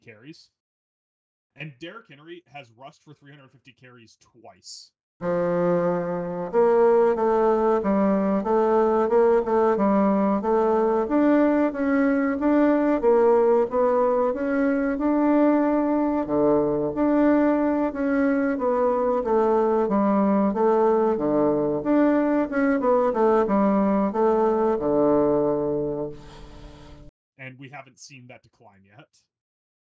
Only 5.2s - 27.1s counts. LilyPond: \new Staff \with { instrumentName = "bassoon" } { \time 4/4 \tempo 4 = 92 f2 ais4 a4 | g4 a4 ais8 a8 g4 | a4 d'4 cis'4 d'4 | ais4 b4 cis'4 d'4~ |
d'4 d4 d'4. cis'8~ | cis'8 b4 a4 g4 a8~ | a8 d4 d'4 cis'8 b8 a8 | g4 a4 d2 | }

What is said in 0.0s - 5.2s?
carries. And Derrick Henry has rushed for 350 carries twice,